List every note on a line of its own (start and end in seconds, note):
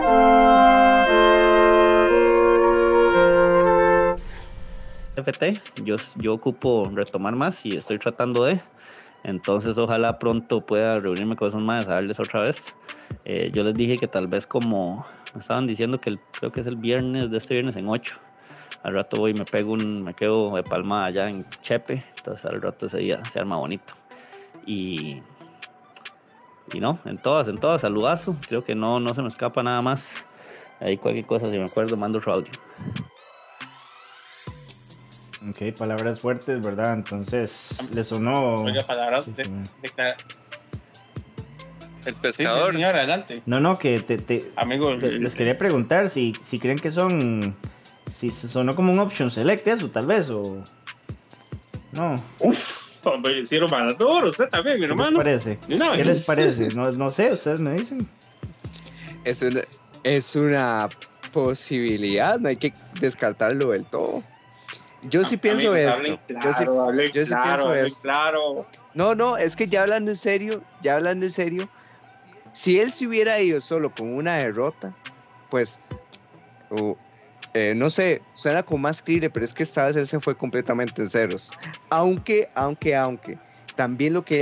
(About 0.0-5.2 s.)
0.00 0.54 A3
0.00 1.06 C4
0.00 2.59 C5
0.00 1.05 F5
0.54 1.06 G#3
1.06 2.07 A3
1.06 4.16 F4
1.06 2.09 D#5
2.07 3.11 A#3
2.07 3.13 C#5
2.62 3.64 A#4
3.13 4.17 F3
3.13 4.16 C5
3.64 4.16 A4